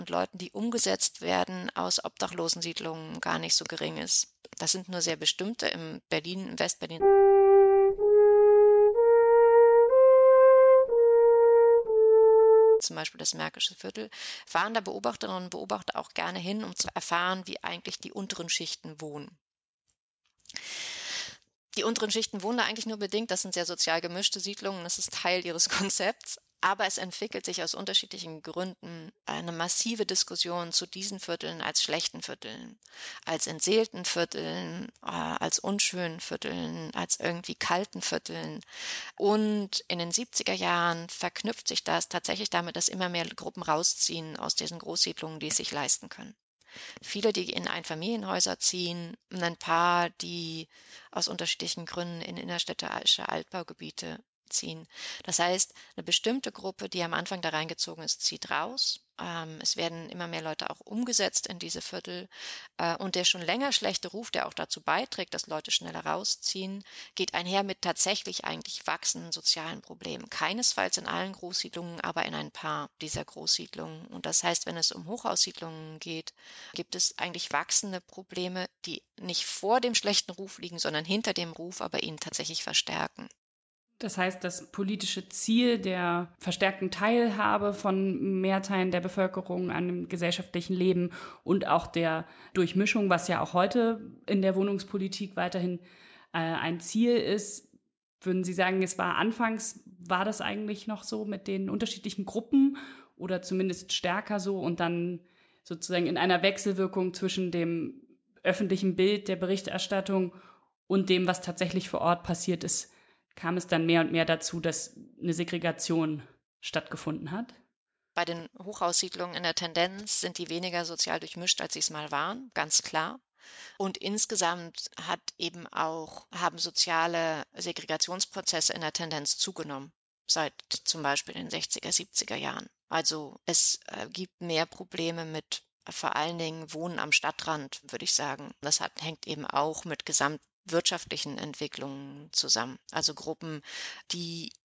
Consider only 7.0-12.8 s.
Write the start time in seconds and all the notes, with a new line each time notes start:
7.00 G4
7.98 G#4
8.94 A#4
9.89 C5
10.88 A#4
11.85 A4